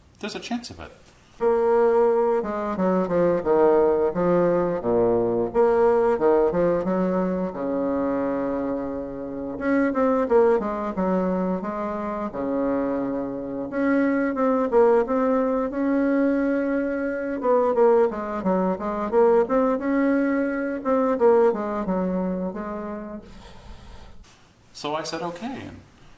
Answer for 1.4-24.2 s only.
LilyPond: \new Staff \with { instrumentName = "bassoon" } { \time 4/4 \tempo 4 = 88 ais4. gis8 fis8 f8 dis4 | f4 ais,4 ais4 dis8 f8 | fis4 cis2. | cis'8 c'8 ais8 gis8 fis4 gis4 |
cis2 cis'4 c'8 ais8 | c'4 cis'2~ cis'8 b8 | ais8 gis8 fis8 gis8 ais8 c'8 cis'4~ | cis'8 c'8 ais8 gis8 fis4 gis4 | }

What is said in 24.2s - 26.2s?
So I said, okay. And,